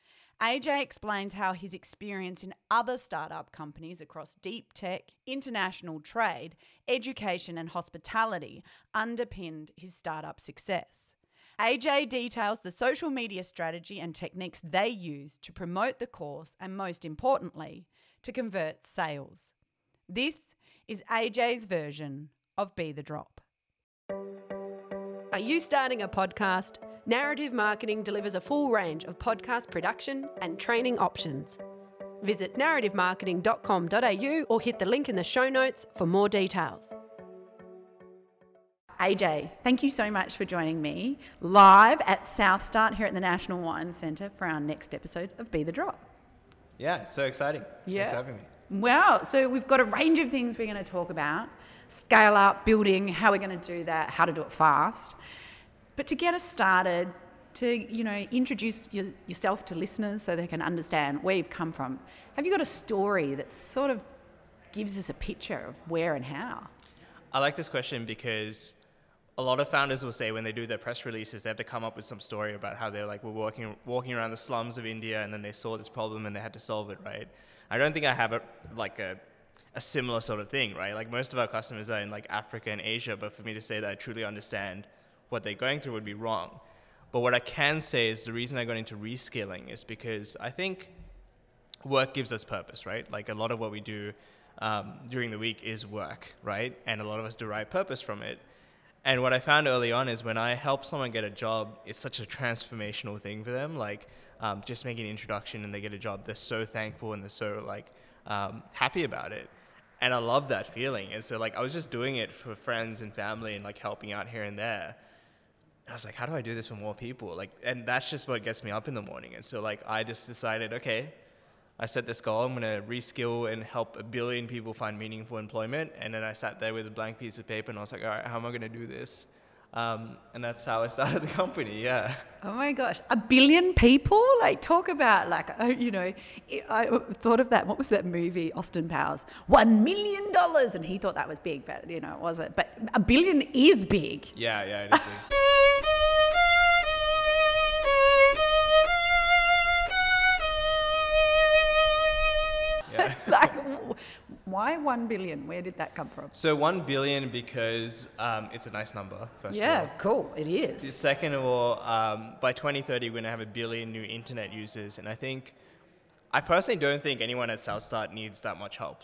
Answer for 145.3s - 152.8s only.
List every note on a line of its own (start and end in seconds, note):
145.30 145.81 C#5
145.83 146.33 D#5
146.33 146.83 F5
146.83 147.84 D#5
147.84 148.35 C#5
148.35 148.86 D#5
148.86 149.88 F5
149.90 150.39 F#5
150.39 152.81 D#5